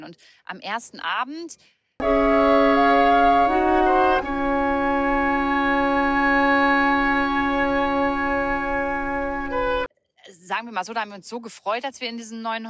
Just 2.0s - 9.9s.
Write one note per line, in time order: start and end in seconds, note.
2.00 3.46 C#4
2.00 3.48 G#4
2.00 3.83 C#5
2.00 2.74 E5
2.74 3.47 F5
3.46 4.19 D#4
3.46 4.20 F#4
3.46 4.18 F#5
3.85 4.21 C5
4.18 9.86 C#4
4.18 9.86 F4
4.18 9.50 C#5
4.18 9.85 G#5
9.50 9.86 B4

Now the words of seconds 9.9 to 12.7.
sagen wir mal so, da haben wir uns so gefreut, als wir in diesem neuen